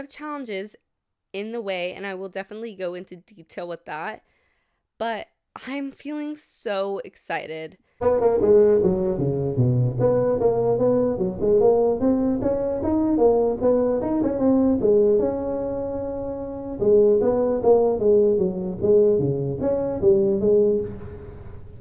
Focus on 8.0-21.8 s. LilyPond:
\new Staff \with { instrumentName = "tuba" } { \time 4/4 \tempo 4 = 150 b8 ais8 gis4 fis4 cis4 | b,4 b4 ais4 b4 | fis8 gis8 ais4 c'4 cis'4 | dis'4 ais4 b4 dis'8 cis'8 |
c'4 gis4 cis'2~ | cis'2 gis4 b4 | ais4 gis4 fis4 gis4 | cis4 cis'4 g4 gis4 | }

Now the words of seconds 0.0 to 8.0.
of challenges in the way, and I will definitely go into detail with that. But I'm feeling so excited